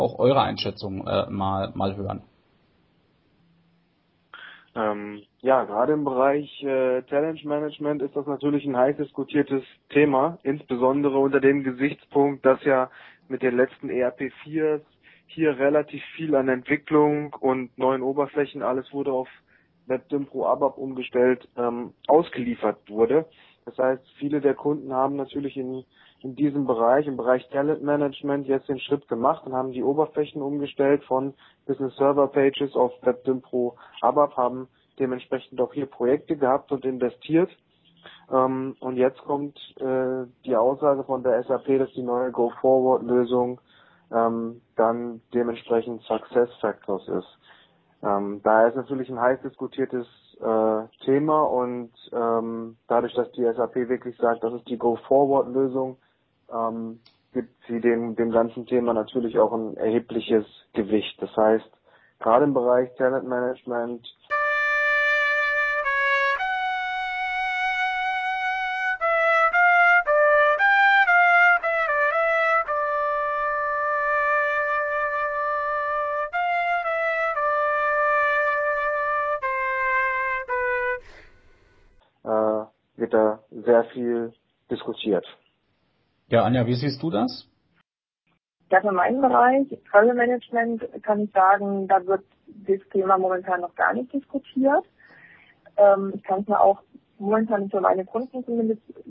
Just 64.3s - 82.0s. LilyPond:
\new Staff \with { instrumentName = "trumpet" } { \time 4/4 \tempo 4 = 115 d''2. cis''4 | fis''1~ | fis''4 e''4 f''4 d''4 | g''4 f''4 e''8 d''8 e''4 |
d''1~ | d''2. f''4 | e''4 d''2.~ | d''4 c''2 b'4 | }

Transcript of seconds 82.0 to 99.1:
äh, wird da sehr viel diskutiert. Ja, Anja, wie siehst du das? Ja, für meinen Bereich, Travel Management, kann ich sagen, da wird das Thema momentan noch gar nicht diskutiert. Ähm, ich kann es mir auch momentan nicht für meine Kunden zumindest